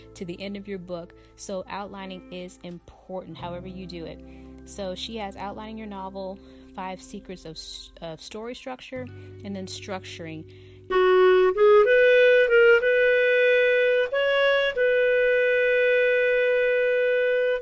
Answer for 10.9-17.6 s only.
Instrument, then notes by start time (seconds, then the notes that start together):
clarinet
10.90 F#4
11.54 G#4
11.85 B4
12.48 A#4
12.81 B4
14.11 C#5
14.75 B4